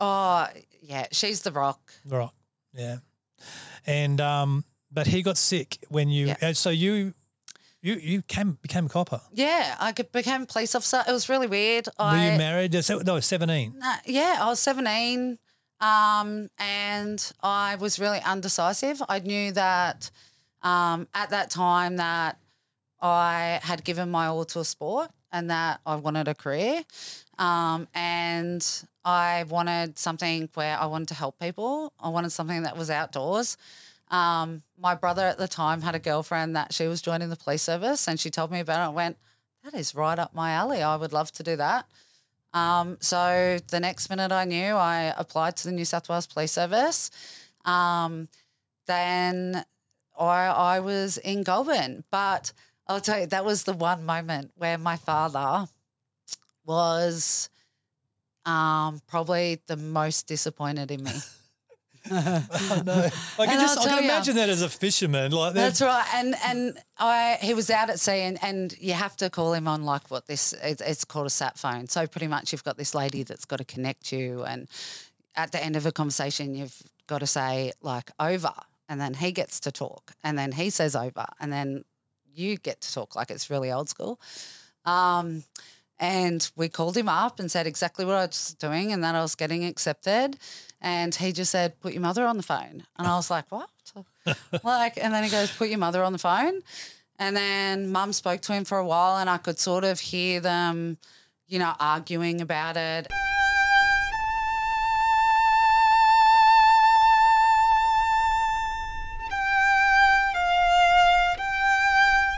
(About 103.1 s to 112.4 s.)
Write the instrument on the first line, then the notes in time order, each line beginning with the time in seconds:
violin
103.10 G5
104.12 A5
109.30 G5
110.33 F5
111.37 G5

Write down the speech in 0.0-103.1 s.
Oh yeah, she's the rock. Right. Yeah. And um, but he got sick when you. Yeah. uh, So you, you you came became a copper. Yeah, I became a police officer. It was really weird. Were I, you married? Uh, No, seventeen. Nah, yeah, I was 17 um, and I was really undecisive. I knew that um, at that time that I had given my all to a sport and that I wanted a career. Um, and I wanted something where I wanted to help people. I wanted something that was outdoors. Um, my brother at the time had a girlfriend that she was joining the police service and she told me about it. I went, that is right up my alley. I would love to do that. Um, so the next minute I knew, I applied to the New South Wales Police Service. Um, then I, I was in Goulburn, but I'll tell you that was the one moment where my father was um, probably the most disappointed in me. Oh, no. I can And just I'll can ya. imagine that as a fisherman. Like that. That's right. And and I he was out at sea and, and you have to call him on like what this it's, it's called a sat phone. So pretty much you've got this lady that's got to connect you and at the end of a conversation you've got to say like over and then he gets to talk and then he says over and then you get to talk like it's really old school. Um, and we called him up and said exactly what I was doing and that I was getting accepted. And he just said, put your mother on the phone. And I was like, what? like, and then he goes, put your mother on the phone. And then mum spoke to him for a while and I could sort of hear them, you know, arguing about it.